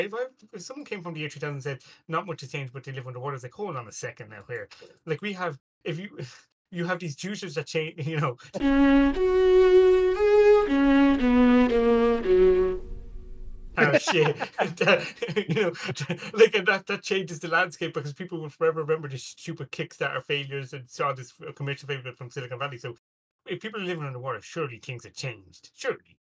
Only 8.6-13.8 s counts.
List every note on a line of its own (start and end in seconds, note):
8.60 9.12 C#4
9.15 10.15 F#4
10.15 10.66 G#4
10.67 11.18 C#4
11.19 11.69 B3
11.69 12.21 A#3
12.24 12.76 F#3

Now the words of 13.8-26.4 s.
shit, that, uh, you know, like and that that changes the landscape because people will forever remember the stupid Kickstarter failures and saw this commercial failure from Silicon Valley. So if people are living underwater, surely things have changed. Surely